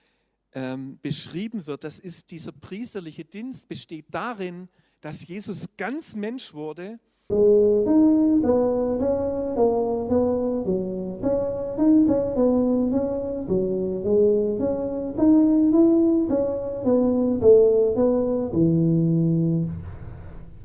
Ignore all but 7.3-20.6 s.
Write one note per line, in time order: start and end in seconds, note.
7.30 7.85 G#3
7.85 8.41 D#4
8.43 8.99 B3
8.99 9.56 C#4
9.56 10.09 A#3
10.09 10.65 B3
10.65 11.21 F#3
11.22 11.77 C#4
11.77 12.05 D#4
12.07 12.35 C#4
12.35 12.91 B3
12.91 13.47 C#4
13.48 14.04 F#3
14.04 14.59 G#3
14.59 15.15 C#4
15.17 15.72 D#4
15.72 16.28 E4
16.29 16.84 C#4
16.84 17.40 B3
17.41 17.95 A3
17.95 18.51 B3
18.53 19.65 E3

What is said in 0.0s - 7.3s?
ähm, beschrieben wird? Das ist dieser priesterliche Dienst, besteht darin, dass Jesus ganz Mensch wurde.